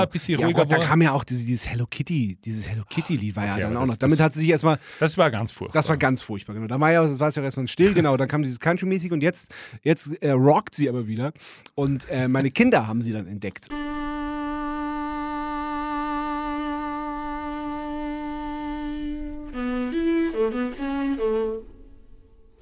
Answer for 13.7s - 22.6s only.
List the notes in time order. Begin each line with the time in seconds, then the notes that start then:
13.70 D4
19.53 B3
19.92 E4
20.34 A3
20.51 B3
20.78 C#4
21.18 A3